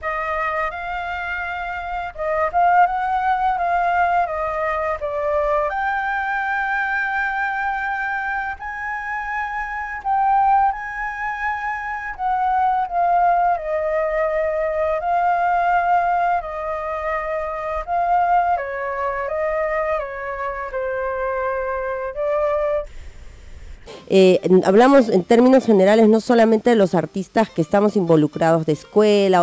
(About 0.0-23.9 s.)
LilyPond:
\new Staff \with { instrumentName = "flute" } { \time 4/4 \tempo 4 = 84 dis''4 f''2 dis''8 f''8 | fis''4 f''4 dis''4 d''4 | g''1 | gis''2 g''4 gis''4~ |
gis''4 fis''4 f''4 dis''4~ | dis''4 f''2 dis''4~ | dis''4 f''4 cis''4 dis''4 | cis''4 c''2 d''4 | }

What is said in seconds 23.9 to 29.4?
eh, hablamos en términos generales no solamente de los artistas que estamos involucrados de escuela